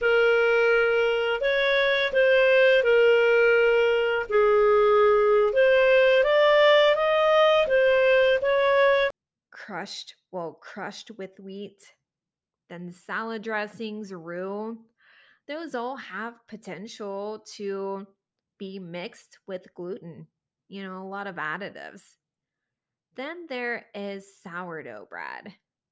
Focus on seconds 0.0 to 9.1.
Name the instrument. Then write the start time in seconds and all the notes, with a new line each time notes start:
clarinet
0.01 A#4
1.41 C#5
2.12 C5
2.83 A#4
4.29 G#4
5.53 C5
6.23 D5
6.95 D#5
7.67 C5
8.41 C#5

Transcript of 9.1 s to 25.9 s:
crushed, well, crushed with wheat. Then salad dressings, roux, those all have potential to be mixed with gluten, you know, a lot of additives. Then there is sourdough bread.